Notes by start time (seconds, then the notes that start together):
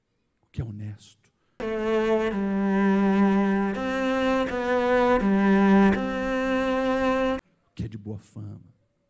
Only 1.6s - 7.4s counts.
1.60 A3
2.31 G3
3.75 C4
4.49 B3
5.20 G3
5.94 C4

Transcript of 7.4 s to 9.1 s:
o que é de boa fama.